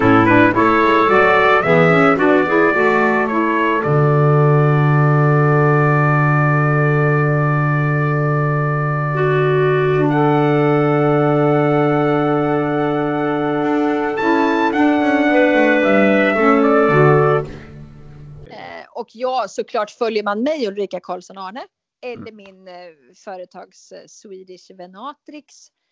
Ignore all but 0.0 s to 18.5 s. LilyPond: <<
  \new Staff \with { instrumentName = "trumpet" } { \time 4/4 \tempo 4 = 110 a'8 b'8 cis''4 d''4 e''4 | d''2 cis''4 d''4~ | d''1~ | d''1~ |
d''2~ d''8 fis''4.~ | fis''1~ | fis''2 a''4 fis''4~ | fis''4 e''4. d''4. | }
  \new Staff \with { instrumentName = "clarinet" } { \time 4/4 e'4 a'2 gis'4 | fis'8 gis'8 a'2.~ | a'1~ | a'1~ |
a'8. fis'4.~ fis'16 a'4.~ | a'1~ | a'1 | b'2 a'2 | }
  \new Staff \with { instrumentName = "saxophone" } { \time 4/4 cis'8 d'8 e'4 fis'4 b8 cis'8 | d'8 e'8 fis'4 e'4 fis'4~ | fis'1~ | fis'1~ |
fis'2~ fis'16 d'4.~ d'16~ | d'1~ | d'2 e'4 d'4~ | d'2 cis'4 fis'4 | }
  \new Staff \with { instrumentName = "double bass" } { \time 4/4 a,4 a8 gis8 fis4 e4 | b4 a2 d4~ | d1~ | d1~ |
d1~ | d1~ | d4 d'4 cis'4 d'8 cis'8 | b8 a8 g4 a4 d4 | }
>>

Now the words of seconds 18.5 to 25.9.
Eh, och ja, såklart följer man mig Ulrika Karlsson Arne eller Mm. min eh, företags eh, Swedish Venatrix